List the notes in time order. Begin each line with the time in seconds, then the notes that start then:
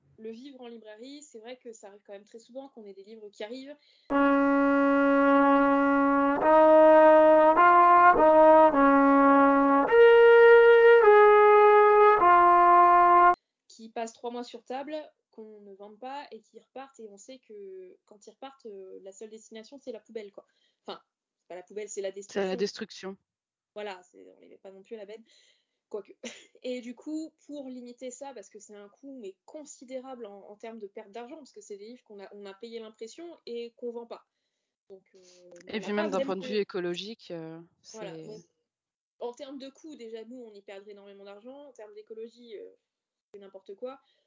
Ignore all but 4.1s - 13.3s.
4.10 C#4
6.42 D#4
7.56 F4
8.16 D#4
8.72 C#4
9.88 A#4
11.02 G#4
12.19 F4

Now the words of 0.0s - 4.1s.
le vivre en librairie, c'est vrai que ça arrive quand même très souvent qu'on ait des livres qui arrivent,